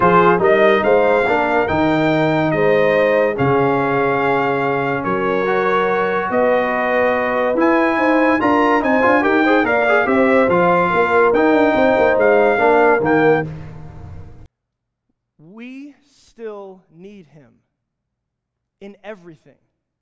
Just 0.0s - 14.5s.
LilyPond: <<
  \new Staff \with { instrumentName = "trumpet" } { \time 4/4 \tempo 4 = 143 c''4 dis''4 f''2 | g''2 dis''2 | f''1 | cis''2. dis''4~ |
dis''2 gis''2 | ais''4 gis''4 g''4 f''4 | e''4 f''2 g''4~ | g''4 f''2 g''4 | }
  \new Staff \with { instrumentName = "horn" } { \time 4/4 gis'4 ais'4 c''4 ais'4~ | ais'2 c''2 | gis'1 | ais'2. b'4~ |
b'2. c''4 | ais'4 c''4 ais'8 c''8 d''4 | c''2 ais'2 | c''2 ais'2 | }
  \new Staff \with { instrumentName = "trombone" } { \time 4/4 f'4 dis'2 d'4 | dis'1 | cis'1~ | cis'4 fis'2.~ |
fis'2 e'2 | f'4 dis'8 f'8 g'8 gis'8 ais'8 gis'8 | g'4 f'2 dis'4~ | dis'2 d'4 ais4 | }
  \new Staff \with { instrumentName = "tuba" } { \time 4/4 f4 g4 gis4 ais4 | dis2 gis2 | cis1 | fis2. b4~ |
b2 e'4 dis'4 | d'4 c'8 d'8 dis'4 ais4 | c'4 f4 ais4 dis'8 d'8 | c'8 ais8 gis4 ais4 dis4 | }
>>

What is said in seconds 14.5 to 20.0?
we still need him in everything.